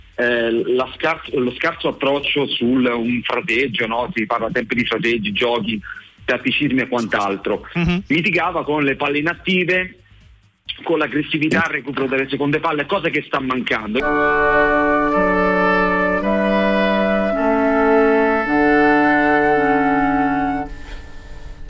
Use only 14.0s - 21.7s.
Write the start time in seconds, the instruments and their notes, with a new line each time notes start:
14.00 bassoon D3, clarinet D4, oboe F#4, flute D5
15.12 bassoon F#3, oboe A4
16.21 bassoon G3, oboe B4, flute E5
17.31 clarinet C#4, oboe A4
17.38 bassoon A3
18.45 bassoon D3, clarinet D4, flute F#5
19.54 clarinet C#4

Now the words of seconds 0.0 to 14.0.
eh, scarso, lo scarso approccio sul un frateggio, no? si parla sempre di frateggi, giochi, tatticismi e quant'altro. Uh-huh. Mitigava con le palle inattive con l'aggressività al recupero delle seconde palle, cosa che sta mancando.